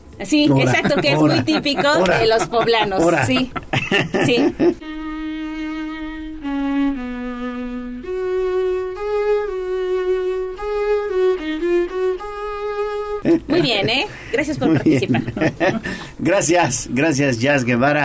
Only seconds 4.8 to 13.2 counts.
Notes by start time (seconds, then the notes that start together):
4.81 D#4
6.42 C#4
6.95 B3
8.03 F#4
8.96 G#4
9.48 F#4
10.57 G#4
11.09 F#4
11.39 D#4
11.60 F4
11.89 F#4
12.19 G#4